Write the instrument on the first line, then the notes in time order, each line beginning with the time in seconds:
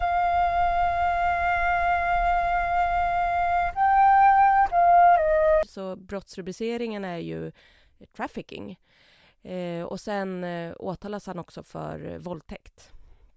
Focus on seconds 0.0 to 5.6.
flute
0.00 F5
3.74 G5
4.71 F5
5.17 D#5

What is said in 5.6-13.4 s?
Så brottsrubriceringen är ju trafficking. Eh, och sen eh, åtalas han också för eh, våldtäkt.